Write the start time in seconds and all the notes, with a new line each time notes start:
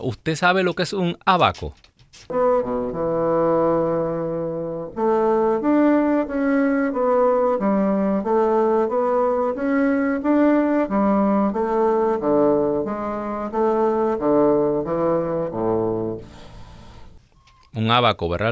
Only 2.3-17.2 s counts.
2.30 B3
2.62 B2
2.92 E3
4.95 A3
5.61 D4
6.27 C#4
6.92 B3
7.59 G3
8.23 A3
8.88 B3
9.54 C#4
10.22 D4
10.89 G3
11.52 A3
12.20 D3
12.84 G#3
13.51 A3
14.19 D3
14.84 E3
15.51 A2